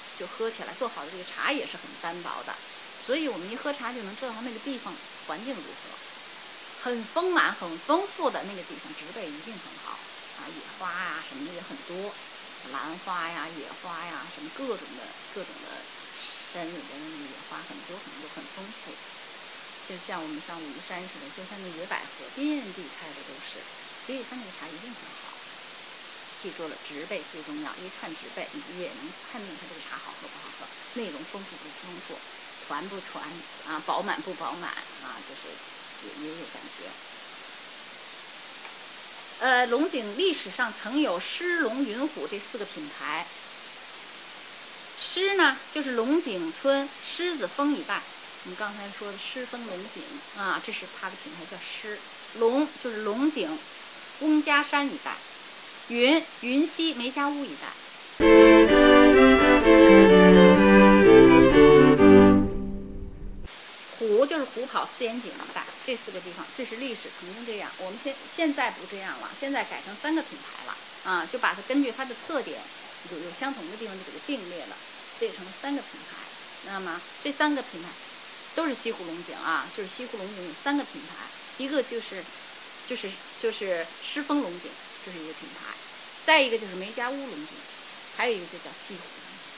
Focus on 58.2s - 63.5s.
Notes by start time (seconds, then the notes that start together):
58.20 A3 E4 A4 C5
58.65 B3 D4 G4 D5
59.13 C4 E5
59.39 B3 D4
59.61 A3 E4 A4 C5
59.88 G3
60.08 F#3 D4 D5
60.33 C5
60.55 G3 G4 B4
61.03 C3 E4 A4
61.29 B4
61.42 C5
61.49 D3 D4 F#4 A4
61.75 C4
61.96 G2 B3 D4 G4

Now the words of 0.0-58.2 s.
就喝起来做好的这个茶也是很单薄的。所以我们一喝茶就能知道它那个地方环境如何，很丰满、很丰富的那个地方植被一定很好啊，野花呀什么的也很多，兰花呀、野花呀，什么各种的、各种的山里边的那个野花很多很多很丰富，就像我们像武夷山似的，就像那野百合遍地开的都是，所以它那个茶一定很好。记住了，植被最重要，一看植被你也能判定它这个茶好喝不好喝，内容丰富不丰富。团不团啊？饱满不饱满啊？就是也也有感觉。呃，龙井历史上曾有狮龙云虎这四个品牌，狮呢，就是龙井村狮子峰一带。我们刚才说的狮峰龙井啊，这是它的品牌叫狮。龙就是龙井，翁家山一带。云云溪梅家坞一带。